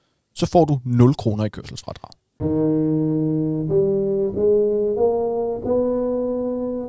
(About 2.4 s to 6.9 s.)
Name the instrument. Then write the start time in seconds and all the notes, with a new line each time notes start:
tuba
2.40 D#3
3.68 G3
4.35 G#3
4.96 A#3
5.65 B3